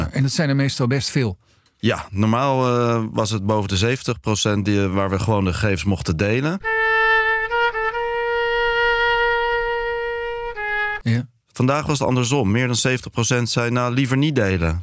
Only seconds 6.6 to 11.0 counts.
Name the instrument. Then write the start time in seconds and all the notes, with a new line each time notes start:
oboe
6.63 A4
7.49 A#4
7.72 A4
7.92 A#4
10.55 G#4